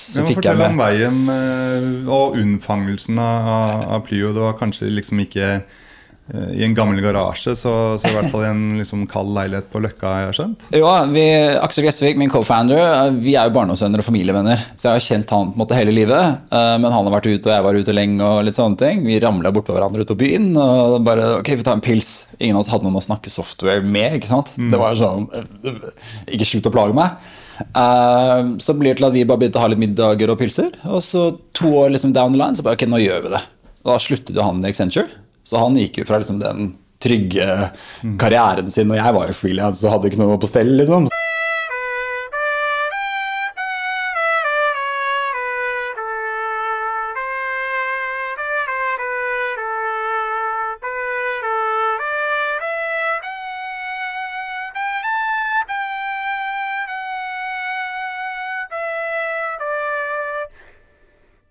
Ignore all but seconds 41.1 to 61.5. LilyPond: \new Staff \with { instrumentName = "trumpet" } { \time 4/4 \tempo 4 = 99 e''4 b'4 d''4 g''4 | fis''4 e''8 d''8 cis''4 b'4 | a'2 c''2 | d''8 c''8 b'4 a'2 |
b'4 a'4 d''4 e''4 | fis''2~ fis''8 g''8 a''4 | g''2 fis''2~ | fis''4 e''4. d''4. | }